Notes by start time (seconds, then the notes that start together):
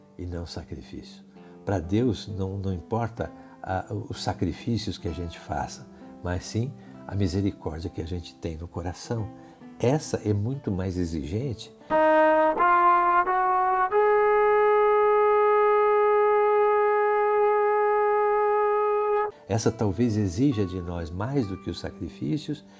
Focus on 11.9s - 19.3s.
11.90 D#4
12.58 F4
13.25 F#4
13.90 G#4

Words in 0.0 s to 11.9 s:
e não sacrifício. Para Deus não, não importa ah, os sacrifícios que a gente faça, mas sim a misericórdia que a gente tem no coração essa é muito mais exigente,